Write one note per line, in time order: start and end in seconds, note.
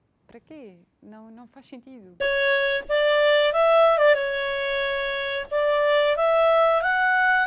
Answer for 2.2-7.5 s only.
2.20 2.83 C#5
2.88 3.52 D5
3.52 3.98 E5
3.98 4.14 D5
4.14 5.46 C#5
5.51 6.16 D5
6.16 6.82 E5
6.82 7.47 F#5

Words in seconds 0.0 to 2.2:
para quê? Não, não faz sentido.